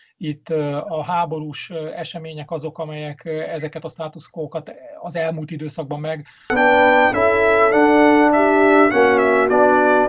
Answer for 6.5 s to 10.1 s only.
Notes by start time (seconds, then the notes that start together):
6.50 B3 D4 B4 G5
7.12 C#4 E4 A4 E5
7.71 D4 F#5
8.32 G4 E5
8.90 A#3 C#4 F#4 F#5
9.18 E5
9.49 B3 D4 D5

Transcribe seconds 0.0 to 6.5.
itt a háborús események azok, amelyek ezeket a státuszkókat az elmúlt időszakban meg,